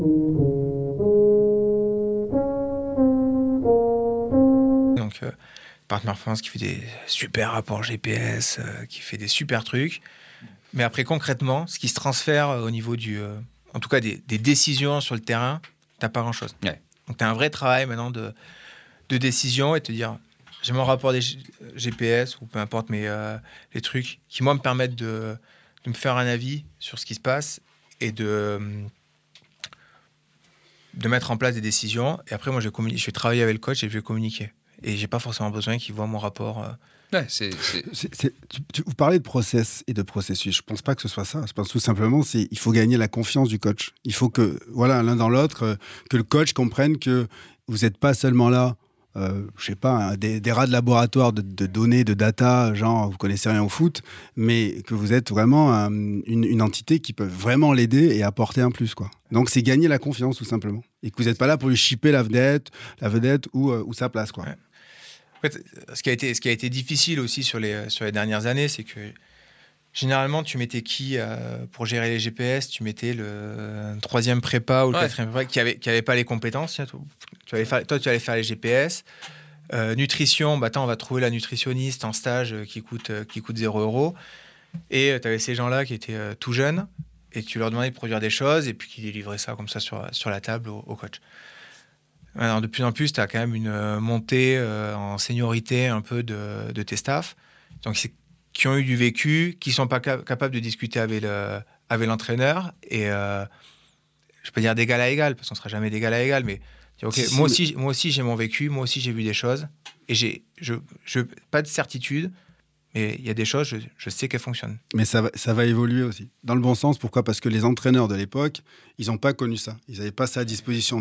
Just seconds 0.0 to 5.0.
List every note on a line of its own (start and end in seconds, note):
0.00 0.33 D#3
0.37 0.97 C#3
0.97 2.29 G#3
2.32 2.96 C#4
2.96 3.61 C4
3.64 4.30 A#3
4.30 4.96 C4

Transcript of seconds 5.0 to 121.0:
Donc, euh, partenaire performance qui fait des super rapports GPS, euh, qui fait des super trucs. Mais après, concrètement, ce qui se transfère au niveau du. euh, en tout cas, des, des décisions sur le terrain, t'as pas grand-chose. Ouais. Donc, t'as un vrai travail maintenant de, de décision et te dire j'ai mon rapport des G- GPS ou peu importe, mais euh, les trucs qui, moi, me permettent de, de me faire un avis sur ce qui se passe et de, euh, de mettre en place des décisions. Et après, moi, je vais, je vais travailler avec le coach et je vais communiquer. Et j'ai pas forcément besoin qu'il voit mon rapport. euh. Ouais, c'est, vous parlez de process et de processus. Je pense pas que ce soit ça. Je pense tout simplement c'est il faut gagner la confiance du coach. Il faut que voilà l'un dans l'autre euh, que le coach comprenne que vous n'êtes pas seulement là. Euh, je sais pas, des, des rats de laboratoire de, données, de data, genre vous connaissez rien au foot, mais que vous êtes vraiment euh, une, entité qui peut vraiment l'aider et apporter un plus quoi. Donc c'est gagner la confiance tout simplement, et que vous n'êtes pas là pour lui chipper la vedette, la vedette ou, euh, sa place quoi. Ce qui a été, ce qui a été difficile aussi sur les, sur les dernières années, c'est que généralement, tu mettais qui euh, pour gérer les GPS Tu mettais le troisième prépa ou le Ouais. quatrième prépa qui avait, qui avait pas les compétences. toi, tu allais faire, toi, tu allais faire les GPS. Euh, nutrition, bah, on va trouver la nutritionniste en stage euh, qui coûte, qui coûte 0 euros. Et tu avais ces gens-là qui étaient euh, tout jeunes et tu leur demandais de produire des choses et puis qui livraient ça comme ça sur, sur la table au, au coach. Alors, de plus en plus, tu as quand même une montée en seniorité un peu de, de tes staffs. Donc, c'est qui ont eu du vécu, qui sont pas ca- capables de discuter avec le, avec l'entraîneur et euh, je peux dire d'égal à égal parce qu'on sera jamais d'égal à égal, mais dire, ok, Si, moi aussi, moi aussi j'ai mon vécu, moi aussi j'ai vu des choses et j'ai, je, je, pas de certitude, mais il y a des choses, je, sais qu'elles fonctionnent. Mais ça va, ça va évoluer aussi. Dans le bon sens, pourquoi? Parce que les entraîneurs de l'époque, ils n'ont pas connu ça. Ils n'avaient pas ça à disposition.